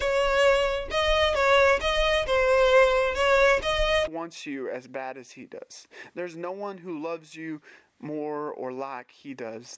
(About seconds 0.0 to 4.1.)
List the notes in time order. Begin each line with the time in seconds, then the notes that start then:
0.00 C#5
0.90 D#5
1.34 C#5
1.80 D#5
2.26 C5
3.15 C#5
3.62 D#5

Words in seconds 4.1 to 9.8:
wants you as bad as he does. There's no one who loves you more or like he does.